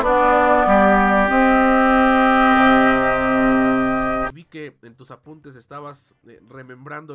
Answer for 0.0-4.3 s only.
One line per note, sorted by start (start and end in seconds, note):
0.00 0.63 B3
0.00 1.27 B3
0.00 0.66 D4
0.00 1.29 D5
0.66 1.29 G3
0.66 4.30 G4
1.27 4.27 C4
1.27 2.56 C4
1.27 4.29 D#5
2.56 4.29 C3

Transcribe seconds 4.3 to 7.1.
vi que en tus apuntes estabas eh, remembrando